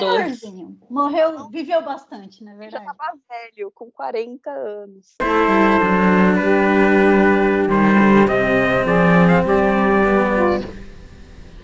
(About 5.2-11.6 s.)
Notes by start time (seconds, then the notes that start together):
5.20 A3 E4 A4 C5
5.47 G3
5.80 F#3 D4
6.35 G3 G4 B4
7.67 D#3 G3 C5
8.00 D3
8.27 C3 C4 D#5
8.84 F3 G#4 D5
9.27 F5
9.42 G3 G4 D5
10.03 B3
10.33 F4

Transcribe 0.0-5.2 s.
Morreu, viveu bastante, na verdade. Já tava velho, com 40 anos.